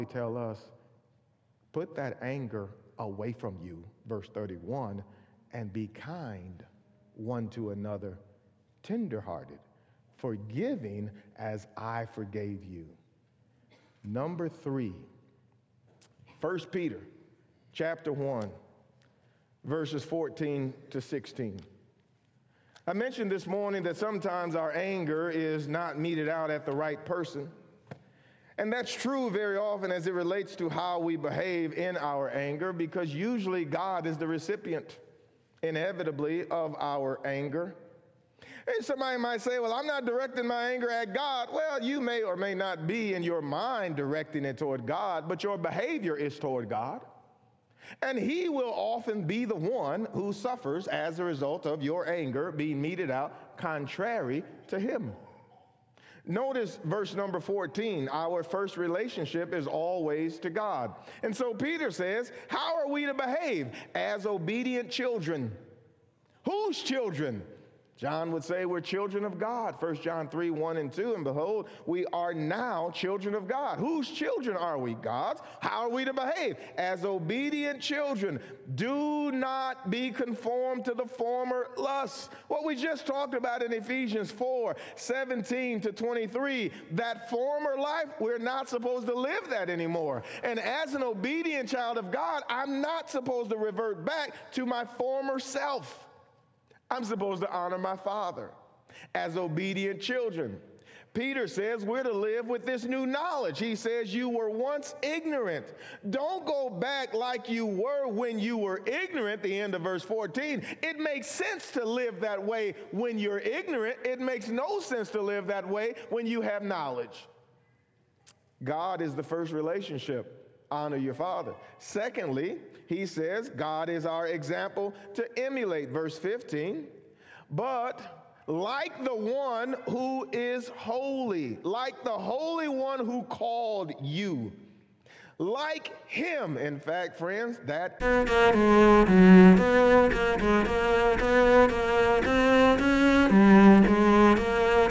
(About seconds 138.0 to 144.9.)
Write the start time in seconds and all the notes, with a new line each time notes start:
138.00 B3
138.27 A#3
138.53 G#3
139.07 F#3
139.57 B3
140.12 A#3
140.40 G#3
140.65 A#3
141.20 B3
141.69 A#3
142.25 C4
142.79 C#4
143.30 G3
143.87 G#3
144.37 A#3